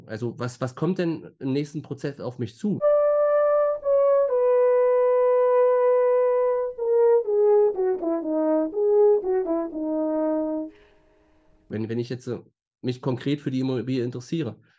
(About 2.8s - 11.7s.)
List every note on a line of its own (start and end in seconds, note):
2.80 3.78 D5
3.82 4.29 C#5
4.29 6.75 B4
6.77 7.24 A#4
7.24 7.73 G#4
7.74 7.99 F#4
8.01 8.22 E4
8.22 8.71 D#4
8.72 9.22 G#4
9.22 9.45 F#4
9.45 9.70 E4
9.72 10.70 D#4